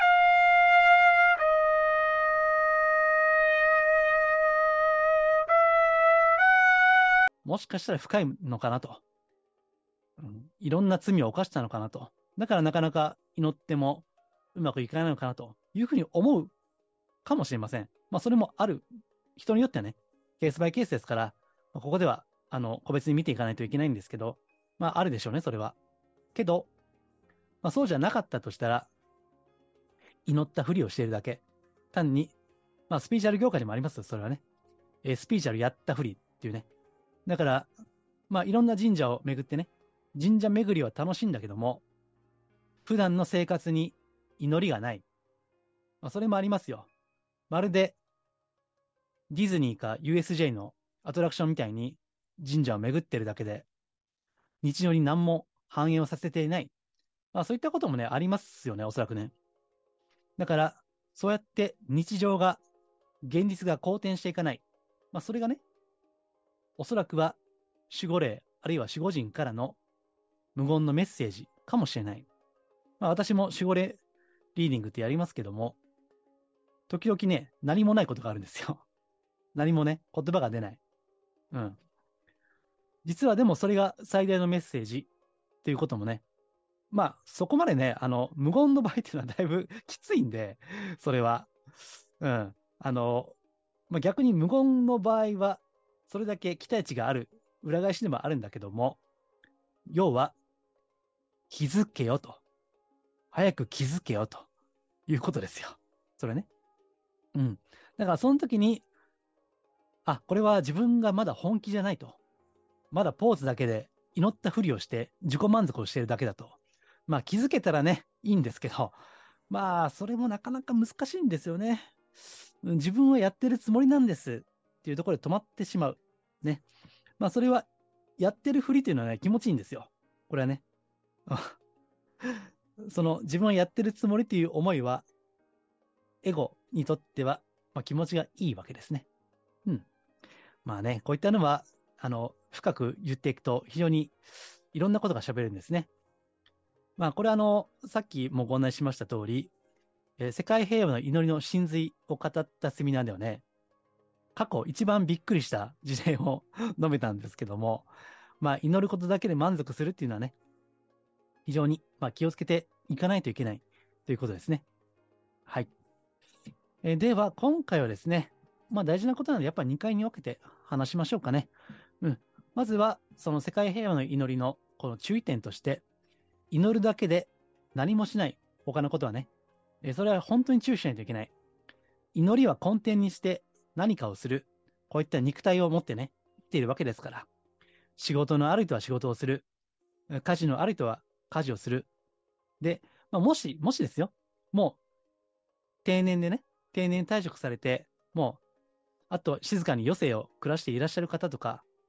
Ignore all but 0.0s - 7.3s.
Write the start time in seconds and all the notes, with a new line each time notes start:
0.00 F5
1.38 D#5
5.48 E5
6.38 F#5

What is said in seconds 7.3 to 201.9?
もしかしたら深いのかなと。うん、いろんな罪を犯したのかなと。だからなかなか祈ってもうまくいかないのかなというふうに思うかもしれません。まあそれもある。人によってはね、ケースバイケースですから、ま、ここでは、あの、個別に見ていかないといけないんですけど、まああるでしょうね、それは。けど、まあそうじゃなかったとしたら、祈ったふりをしているだけ。単に、まあスピーチャル業界にもありますよ、それはね。えー、スピーチャルやったふりっていうね。だから、まあいろんな神社を巡ってね、神社巡りは楽しいんだけども、普段の生活に祈りがない。まあそれもありますよ。まるで、ディズニーか USJ の アトラクションみたいに神社を巡ってるだけで、日常に何も反映をさせていない。まあそういったこともね、ありますよね、おそらくね。だから、そうやって日常が、現実が好転していかない。まあ、それがね、おそらくは守護霊、あるいは守護人からの無言のメッセージかもしれない。まあ、私も守護霊リーディングってやりますけども、時々ね、何もないことがあるんですよ。何もね、言葉が出ない。うん。実はでもそれが最大のメッセージっていうこともね、まあ、そこまでね、あの、無言の場合っていうのはだいぶきついんで、それは。うん。あの、まあ、逆に無言の場合は、それだけ期待値がある、裏返しでもあるんだけども、要は、気づけよと。早く気づけよということですよ。それね。うん。だからその時に、あ、これは自分がまだ本気じゃないと。まだポーズだけで祈ったふりをして自己満足をしているだけだと。まあ気づけたらね、いいんですけど、まあそれもなかなか難しいんですよね。自分はやってるつもりなんですっていうところで止まってしまう。ね。まあそれは、やってるふりっていうのはね、気持ちいいんですよ。これはね。その自分はやってるつもりっていう思いは、エゴにとっては、まあ、気持ちがいいわけですね。うん。まあね、こういったのは、あの、深く言っていくと非常にいろんなことが喋るんですね。まあ、これあの、さっきもご案内しました通り、えー、世界平和の祈りの真髄を語ったセミナーではね、過去一番びっくりした事例を述べたんですけども、まあ、祈ることだけで満足するっていうのはね、非常に、まあ、気をつけていかないといけないということですね。はい。えー、では、今回はですね、まあ大事なことなので、やっぱり2回に分けて話しましょうかね。うん。まずは、その世界平和の祈りのこの注意点として、祈るだけで何もしない。他のことはね。えそれは本当に注意しないといけない。祈りは根底にして何かをする。こういった肉体を持ってね、生きているわけですから。仕事のある人は仕事をする。家事のある人は家事をする。で、まあ、もし、もしですよ。もう、定年でね、定年退職されて、もう、あと静かに余生を暮らしていらっしゃる方とか、